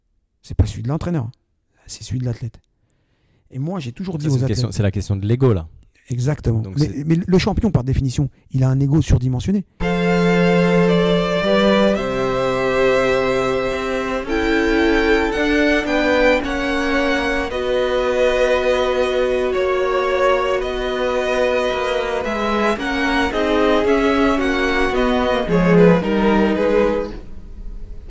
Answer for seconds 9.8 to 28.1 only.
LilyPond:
<<
  \new Staff \with { instrumentName = "violin" } { \time 4/4 \tempo 4 = 111 f''2 d''2 | e''1~ | e''16 g''2 fis''4 g''8.~ | g''16 fis''2 dis''4.~ dis''16~ |
dis''2 cis''2 | dis''2. e''4 | fis''4 dis''4 e''4 fis''4 | dis''4 cis''8 b'8 ais'4 b'4 | }
  \new Staff \with { instrumentName = "violin" } { \time 4/4 c''2. b'4 | c''1~ | c''16 a'2. b'8.~ | b'16 cis''2 b'4.~ b'16~ |
b'2 cis''2 | b'1 | ais'4 gis'2 fis'4~ | fis'4 gis'4 ais'4 gis'4 | }
  \new Staff \with { instrumentName = "viola" } { \time 4/4 a'2. g'4~ | g'1~ | g'16 e'2 d'4.~ d'16~ | d'16 cis'2 fis'4.~ fis'16~ |
fis'1~ | fis'2. gis'4 | cis'4 dis'4 cis'2 | b8. ais16 gis4 dis'2 | }
  \new Staff \with { instrumentName = "cello" } { \time 4/4 f2. g4 | c2.~ c16 c'8.~ | c'16 cis'2 d'4 b8.~ | b16 ais2 b4.~ b16~ |
b2 ais2 | b2 ais4 gis4 | ais4 c'4 cis'4 ais4 | b4 f4 g4 gis4 | }
>>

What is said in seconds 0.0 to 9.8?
C'est pas celui de l'entraîneur. C'est celui de l'athlète. Et moi, j'ai toujours dit aux athlètes. c'est la question de l'ego, là. Exactement. Donc mais, le champion, par définition, il a un ego surdimensionné.